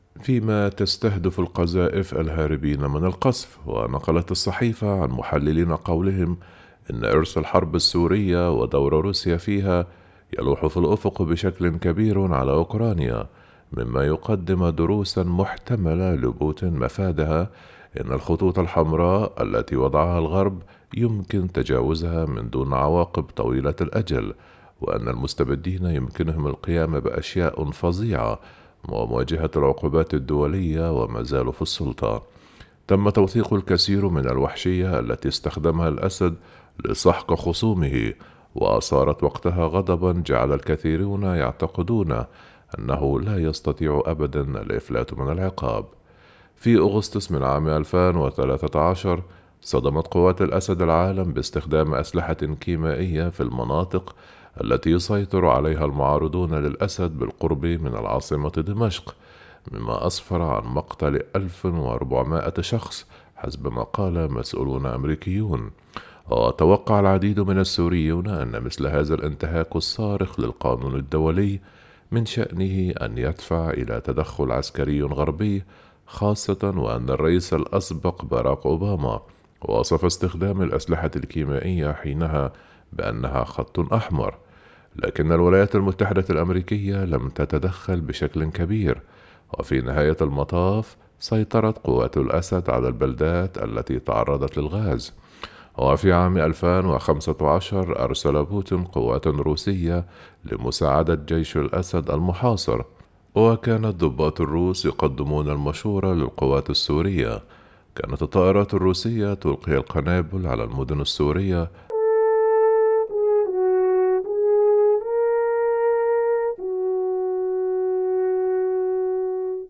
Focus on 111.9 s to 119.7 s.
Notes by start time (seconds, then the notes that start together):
111.90 A4
113.09 G#4
113.45 F#4
114.24 G#4
115.00 A#4
116.58 F#4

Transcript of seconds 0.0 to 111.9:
فيما تستهدف القذائف الهاربين من القصف. ونقلت الصحيفة عن محللين قولهم إن إرث الحرب السورية ودور روسيا فيها يلوح في الأفق بشكل كبير على أوكرانيا مما يقدم دروسا محتملة لبوتين مفادها إن الخطوط الحمراء التي وضعها الغرب يمكن تجاوزها من دون عواقب طويلة الأجل، وأن المستبدين يمكنهم القيام بأشياء فظيعة ومواجهة العقوبات الدولية وما زالوا في السلطة. تم توثيق الكثير من الوحشية التي استخدمها الأسد لسحق خصومه، وأثارت وقتها غضبا جعل الكثيرون يعتقدون أنه لا يستطيع أبدا الإفلات من العقاب. في أغسطس من عام 2013 صدمت قوات الأسد العالم باستخدام أسلحة كيميائية في المناطق التي يسيطر عليها المعارضون للأسد بالقرب من العاصمة دمشق مما أسفر عن مقتل 1400 شخص حسب ما قال مسؤولون أمريكيون. وتوقع العديد من السوريون أن مثل هذا الانتهاك الصارخ للقانون الدولي من شأنه أن يدفع إلى تدخل عسكري غربي خاصة وأن الرئيس الأسبق باراك أوباما وصف استخدام الأسلحة الكيميائية حينها بأنها خط أحمر، لكن الولايات المتحدة الأمريكية لم تتدخل بشكل كبير، وفي نهاية المطاف سيطرت قوات الأسد على البلدات التي تعرضت للغاز. وفي عام 2015 أرسل بوتين قوات روسية لمساعدة جيش الأسد المحاصر وكان الضباط الروس يقدمون المشورة للقوات السورية. كانت الطائرات الروسية تلقي القنابل على المدن السورية